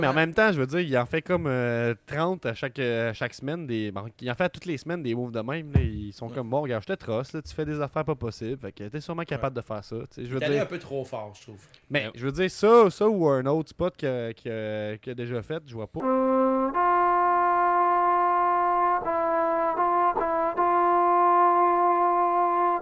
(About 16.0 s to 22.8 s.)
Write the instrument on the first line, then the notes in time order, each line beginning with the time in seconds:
trombone
16.00 C4
16.74 F4
19.04 E4
19.76 F4
20.19 E4
20.56 F4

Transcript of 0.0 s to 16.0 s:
Ah, mais en même temps, je veux dire, il en fait comme euh, 30 à chaque, euh, à chaque semaine. Des... bon, il en fait à toutes les semaines des moves de même. là. Ils sont Ouais. comme, bon, regarde, je te trosse, là, tu fais des affaires pas possibles. Fait que t'es sûrement capable de faire ça. Je veux T'es allé un peu trop fort, je trouve. mais Ouais. je veux dire, ça, ça ou un autre spot qu'il a, a déjà fait, je vois pas.